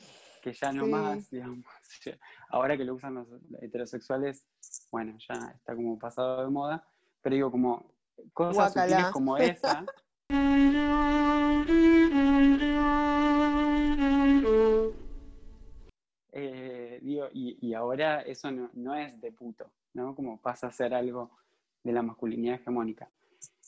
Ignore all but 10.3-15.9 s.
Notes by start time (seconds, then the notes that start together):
10.30 C#4
10.73 D4
11.68 E4
12.11 C#4
12.59 D4
13.98 C#4
14.43 A3